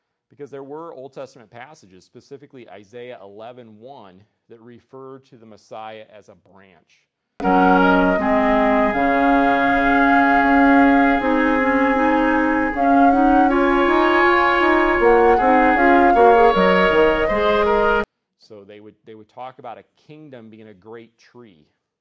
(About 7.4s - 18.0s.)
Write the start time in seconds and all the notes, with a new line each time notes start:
7.40 F#3 C#4 A#4 F#5
7.80 D#5
8.16 G#3 C4 G#4
8.93 C#3 C#4 F5
10.43 C#4
11.19 C4 D#4 G#5
11.59 C#4
11.94 D#4
12.74 C#4 F5
13.10 D#4 F#5
13.48 F4 C#5 G#5
13.87 D#4
14.23 F4
14.60 D#4
14.99 A#3 F#5
15.37 C4 D#4 G#4
15.74 C#4 F4 F5
16.14 A#3 F#4 C#5
16.35 G#4
16.52 F#3 A#4 D#5
16.89 D#3
17.27 G#3 G#4 C5
17.65 A#4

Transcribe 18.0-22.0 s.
So they would, they would talk about a kingdom being a great tree.